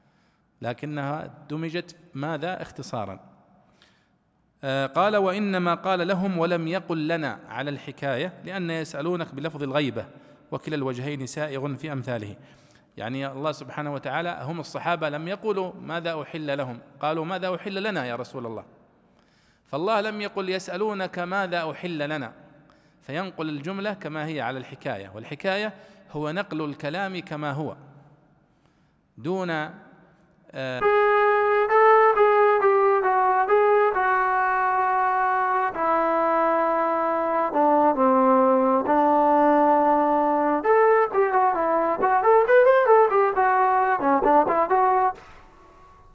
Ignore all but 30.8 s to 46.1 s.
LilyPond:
\new Staff \with { instrumentName = "trombone" } { \time 4/4 \tempo 4 = 134 gis'2 a'4 gis'4 | g'4 fis'4 gis'4 fis'4~ | fis'2. e'4~ | e'2. d'4 |
c'2 d'2~ | d'2 a'4 g'8 fis'8 | e'4 fis'8 a'8 b'8 c''8 a'8 g'8 | fis'4. cis'8 d'8 e'8 fis'4 | }